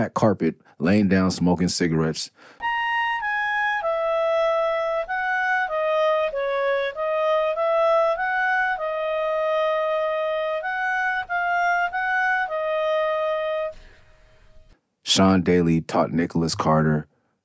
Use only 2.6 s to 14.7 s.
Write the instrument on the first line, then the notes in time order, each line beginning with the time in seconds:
clarinet
2.60 A#5
3.20 G#5
3.81 E5
5.07 F#5
5.68 D#5
6.31 C#5
6.94 D#5
7.55 E5
8.16 F#5
8.77 D#5
10.62 F#5
11.28 F5
11.91 F#5
12.48 D#5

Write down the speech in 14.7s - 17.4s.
Sean Daley taught Nicholas Carter